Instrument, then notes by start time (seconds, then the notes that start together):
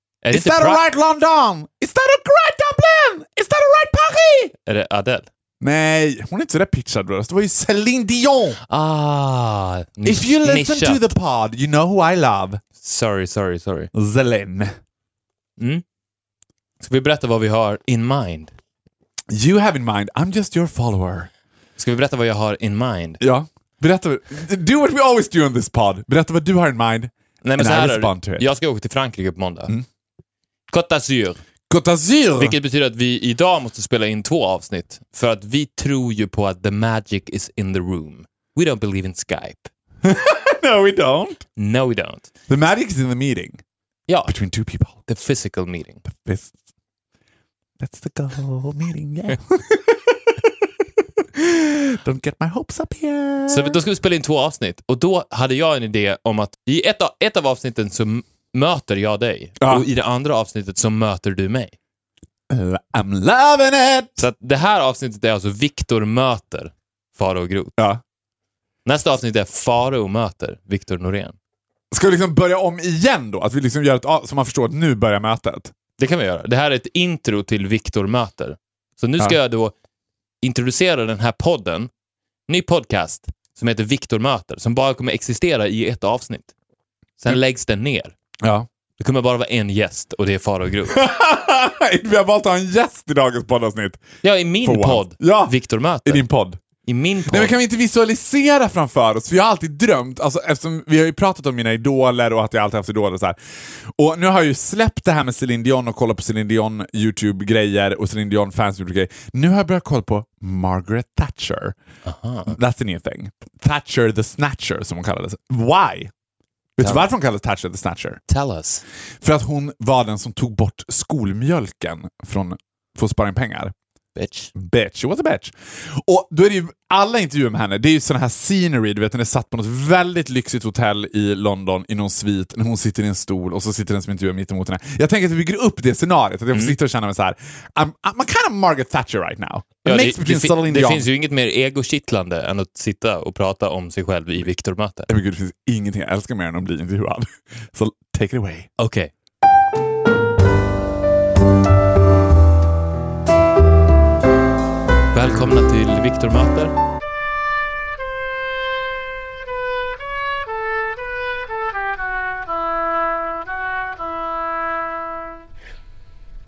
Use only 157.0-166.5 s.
oboe
157.00 D5
157.98 C5
159.46 B4
159.99 C#5
160.46 A4
160.97 B4
161.48 A4
161.72 G4
161.97 F#4
162.46 E4
163.45 F#4
163.97 E4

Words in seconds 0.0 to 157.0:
Det Is inte that right London? Is that a right Dublin? Is that a right Paris? Är det Adele? Nej, hon är inte så där pitchad bror. Det var ju Celine Dion. Ah, If you listen nischat. to the pod, you know who I love. Sorry, sorry, sorry. Celine. Mm. Ska vi berätta vad vi har in mind? You have in mind, I'm just your follower. Ska vi berätta vad jag har in mind? Ja. Berätta, do what we always do on this pod. Berätta vad du har in mind. Nej, men så I här är respond to it. Jag ska åka till Frankrike på måndag. Mm. Côte d'Azur. Côte d'Azur! Vilket betyder att vi idag måste spela in två avsnitt. För att vi tror ju på att the magic is in the room. We don't believe in Skype. No, we don't. No, we don't. The magic is in the meeting Ja, between two people. the physical meeting. This, that's the goal meeting, yeah. don't get my hopes up here. Så då ska vi spela in två avsnitt. Och då hade jag en idé om att i ett av, ett av avsnitten så möter jag dig. Ja. Och i det andra avsnittet så möter du mig. I'm loving it! Så att det här avsnittet är alltså Viktor möter Faro Groth. Ja. Nästa avsnitt är Faro möter Viktor Norén. Ska vi liksom börja om igen då? Att vi liksom gör ett, så man förstår att nu börjar mötet? Det kan vi göra. Det här är ett intro till Viktor möter. Så nu ska Ja. jag då introducera den här podden, ny podcast, som heter Viktor möter, som bara kommer existera i ett avsnitt. Sen Mm. läggs den ner. Ja. Det kommer bara vara en gäst och det är Faro Groth. vi har valt att ha en gäst i dagens poddavsnitt. Ja, i min what? podd, Ja. Viktor I möter. din podd. I min podd. Nej, men kan vi inte visualisera framför oss? För jag har alltid drömt, alltså, eftersom vi har ju pratat om mina idoler och att jag alltid haft idoler så här. Och nu har jag ju släppt det här med Celine Dion och kollat på Celine Dion YouTube-grejer och Celine Dion fans YouTube-grejer. Nu har jag börjat kolla på Margaret Thatcher. Aha. That's the new thing. Thatcher the Snatcher som hon kallades. Why? Vet du varför hon kallades Thatcher the Snatcher? Tell us. För att hon var den som tog bort skolmjölken från för att spara in pengar. Bitch. Bitch, was a bitch. Och då är det ju, alla intervjuer med henne, det är ju sån här scenery, du vet när det satt på något väldigt lyxigt hotell i London i någon svit, när hon sitter i en stol och så sitter den som intervjuar mitt emot henne. Jag tänker att vi bygger upp det scenariot, att jag får sitta och känna mig så här. I'm, I'm kind of Margaret Thatcher right now. Ja, det, det, det finns ju inget mer egokittlande än att sitta och prata om sig själv i. Nej, men gud, det finns ingenting jag älskar mer än att bli intervjuad. Så take it away. Okej. Välkomna till Viktor möter.